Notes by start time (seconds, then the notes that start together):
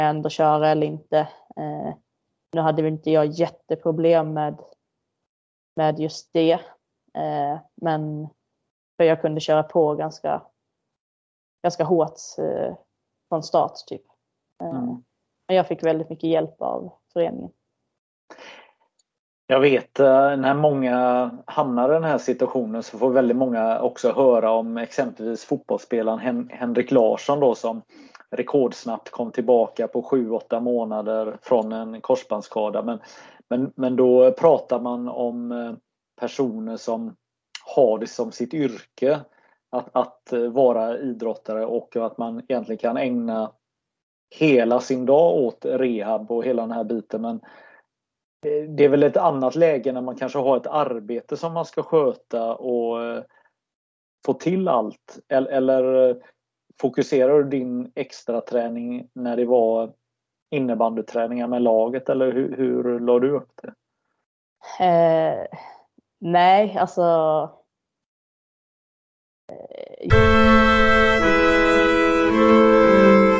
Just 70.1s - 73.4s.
70.10 A3 A4 C5 E5
71.19 G#3 E4 B4
72.29 A3 C5
72.35 A4
72.85 G3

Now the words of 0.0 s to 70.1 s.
jag ändå köra eller inte. Eh, nu hade väl inte jag jätteproblem med, med just det. Eh, men för jag kunde köra på ganska, ganska hårt eh, från start typ. Eh, mm. Men jag fick väldigt mycket hjälp av föreningen. Jag vet eh, när många hamnar i den här situationen så får väldigt många också höra om exempelvis fotbollsspelaren Henrik Larsson då som rekordsnabbt kom tillbaka på 7-8 månader från en korsbandsskada. Men, men, men då pratar man om eh, personer som har det som sitt yrke att, att eh, vara idrottare och att man egentligen kan ägna hela sin dag åt rehab och hela den här biten. Men det är väl ett annat läge när man kanske har ett arbete som man ska sköta och eh, få till allt. Eller eh, fokuserar du din extra träning när det var innebandyträningar med laget eller hur, hur la du upp det? Eh, nej, alltså eh,